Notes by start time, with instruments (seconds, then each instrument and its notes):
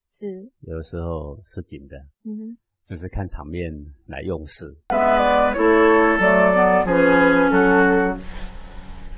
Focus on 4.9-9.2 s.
4.90 bassoon G#3, clarinet B3, oboe B4, flute E5
5.18 flute D5
5.52 bassoon A3, clarinet E4, oboe A4, flute C#5
6.19 bassoon F#3, clarinet A3, flute D5
6.53 clarinet B3
6.84 bassoon F3, clarinet C#4, oboe G#4, flute B4
7.49 bassoon F#3, oboe F#4, flute A4